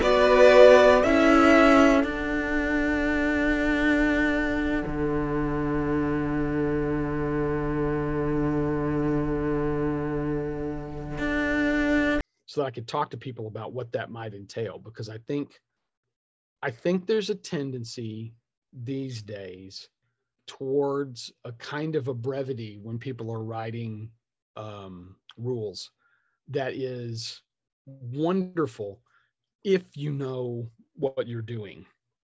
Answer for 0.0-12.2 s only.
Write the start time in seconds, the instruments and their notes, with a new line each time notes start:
0.00 cello B3, viola F#4, violin B4 D5
1.01 cello C#4, viola E4, violin A4 E5
2.03 cello D4, viola D4, violin F#5
4.86 cello D3
11.18 cello D4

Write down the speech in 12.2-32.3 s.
so that I could talk to people about what that might entail because I think I think there's a tendency these days towards a kind of a brevity when people are writing um, rules that is wonderful if you know what you're doing